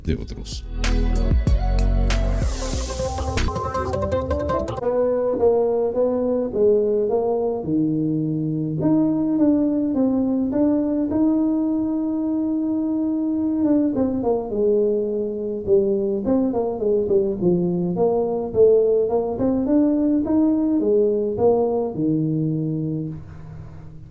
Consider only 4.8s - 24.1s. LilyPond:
\new Staff \with { instrumentName = "tuba" } { \time 4/4 \tempo 4 = 105 b4 ais4 b4 gis4 | ais4 dis2 dis'4 | d'4 c'4 d'4 dis'4~ | dis'2.~ dis'8 d'8 |
c'8 ais8 gis2 g4 | c'8 ais8 gis8 g8 f4 ais4 | a4 ais8 c'8 d'4 dis'4 | gis4 ais4 dis2 | }